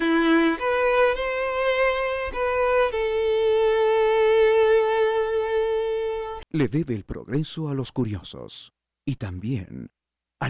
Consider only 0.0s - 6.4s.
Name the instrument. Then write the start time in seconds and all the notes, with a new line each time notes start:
violin
0.00 E4
0.59 B4
1.15 C5
2.33 B4
2.91 A4